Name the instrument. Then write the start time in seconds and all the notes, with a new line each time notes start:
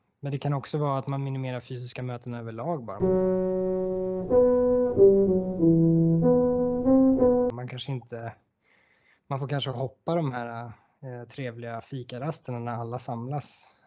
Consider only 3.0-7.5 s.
tuba
3.00 F#3
4.30 B3
4.97 G3
5.26 F#3
5.58 E3
6.22 B3
6.84 C4
7.18 B3